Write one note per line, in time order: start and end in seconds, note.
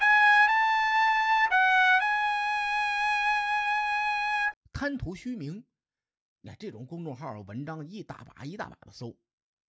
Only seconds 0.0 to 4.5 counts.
0.00 0.48 G#5
0.48 1.49 A5
1.50 2.00 F#5
2.00 4.52 G#5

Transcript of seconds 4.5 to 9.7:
贪图虚名。那这种公众号文章一大把一大把的搜，